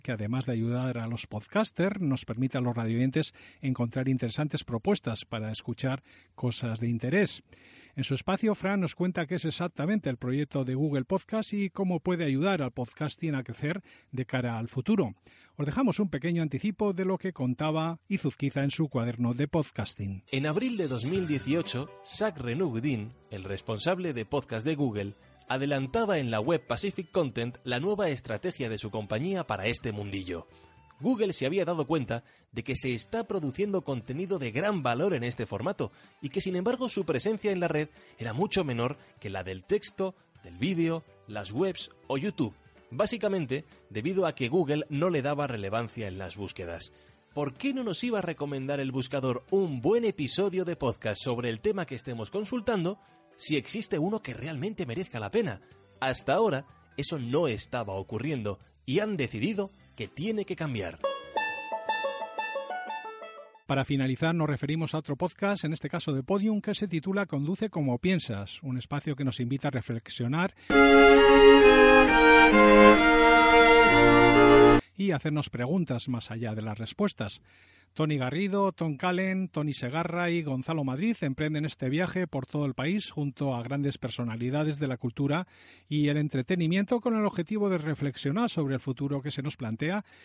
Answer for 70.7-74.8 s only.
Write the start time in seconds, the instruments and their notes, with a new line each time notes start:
70.70 cello C#4, viola C#4, violin G#4 F5
71.16 violin A#5
71.62 cello C4, viola D#4, violin G#5
72.07 cello A#3, violin A#4 G5
72.51 cello G#3, violin C5 F5
72.95 cello A#3, violin A#4
73.89 cello A#2, viola D4
74.33 violin G#4